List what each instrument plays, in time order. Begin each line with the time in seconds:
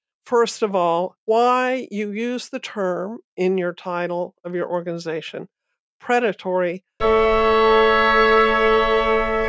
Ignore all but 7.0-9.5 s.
7.00 bassoon A3, clarinet A4, oboe C#5, flute E5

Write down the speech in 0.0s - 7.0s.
First of all, why you use the term in your title of your organization, predatory